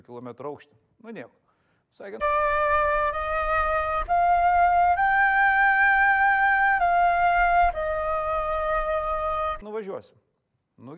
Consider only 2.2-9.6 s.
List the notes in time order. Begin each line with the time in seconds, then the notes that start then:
2.20 D5
3.12 D#5
4.07 F5
4.96 G5
6.79 F5
7.73 D#5